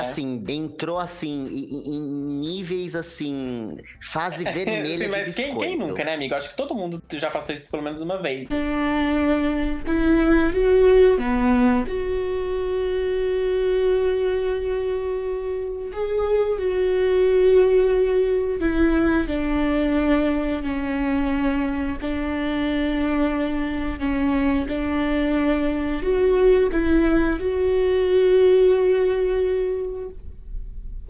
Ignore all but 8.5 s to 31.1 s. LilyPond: \new Staff \with { instrumentName = "viola" } { \time 4/4 \tempo 4 = 89 d'2 e'4 fis'4 | b4 fis'2.~ | fis'2. gis'4 | fis'2. e'4 |
d'2 cis'2 | d'2. cis'4 | d'2 fis'4 e'4 | fis'1 | }